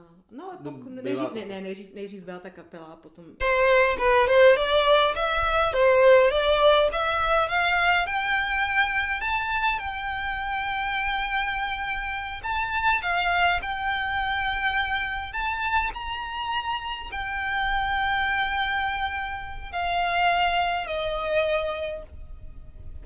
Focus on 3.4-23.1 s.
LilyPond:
\new Staff \with { instrumentName = "violin" } { \time 4/4 \tempo 4 = 103 c''4 b'8 c''8 d''4 e''4 | c''4 d''4 e''4 f''4 | g''2 a''4 g''4~ | g''2.~ g''8 a''8~ |
a''8 f''4 g''2~ g''8~ | g''8 a''4 ais''2 g''8~ | g''1 | f''2 dis''2 | }